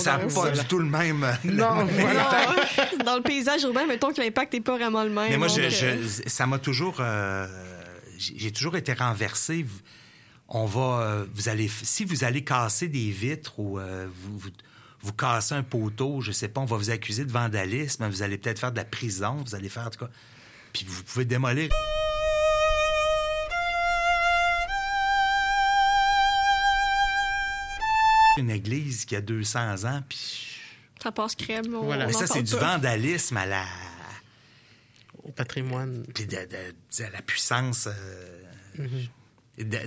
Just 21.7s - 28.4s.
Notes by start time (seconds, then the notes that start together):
21.70 D#5
23.50 F5
24.67 G5
27.80 A5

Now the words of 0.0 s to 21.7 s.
ça n'a pas du tout le même. le Non, même voilà. impact. Non, dans le paysage urbain, mettons que l'impact n'est pas vraiment le même. Mais moi, je, donc, je- euh, ça m'a toujours, euh, j'ai toujours été renversé. On va, euh, vous allez, si vous allez casser des vitres ou euh, vous, vous, vous cassez un poteau, je sais pas, on va vous accuser de vandalisme, vous allez peut-être faire de la prison, vous allez faire en tout cas. Puis vous pouvez démolir